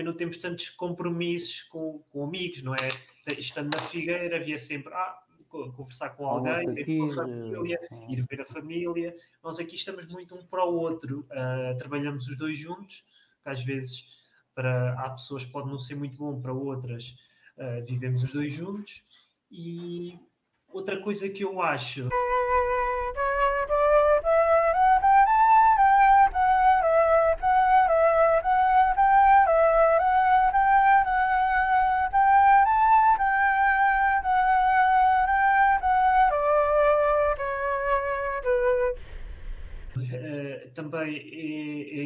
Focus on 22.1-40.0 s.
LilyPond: \new Staff \with { instrumentName = "flute" } { \time 4/4 \tempo 4 = 114 b'2 cis''4 d''4 | e''4 fis''8 g''8 a''4 g''4 | fis''4 e''4 fis''4 e''4 | fis''4 g''4 e''4 fis''4 |
g''4 fis''2 g''4 | a''4 g''2 fis''4~ | fis''4 g''4 fis''4 d''4~ | d''4 cis''2 b'4 | }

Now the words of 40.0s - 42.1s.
uh, também é,